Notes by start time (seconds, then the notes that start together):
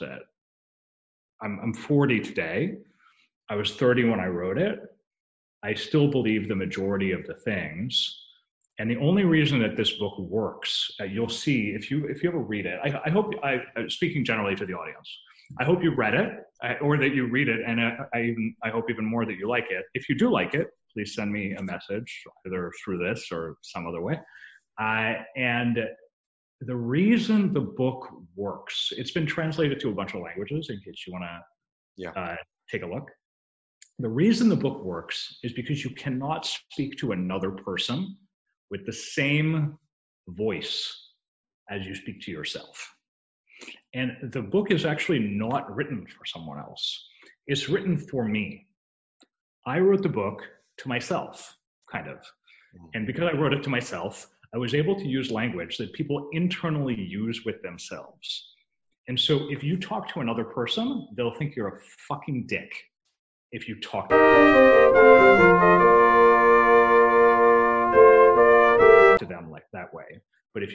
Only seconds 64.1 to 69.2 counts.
64.10 D#4 G4 A#4 D#5
64.33 D4
64.53 C4 C5
64.71 A#3
64.93 A3 C4 F5
65.18 G3
65.37 F3 F4 A#4
65.58 A4 D#5
65.78 A#3 A#4 D5
67.91 A3 C5
68.34 A#3 A#4 D5
68.78 A3 G4 E5
69.00 G3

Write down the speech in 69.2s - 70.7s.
to them like that way. But if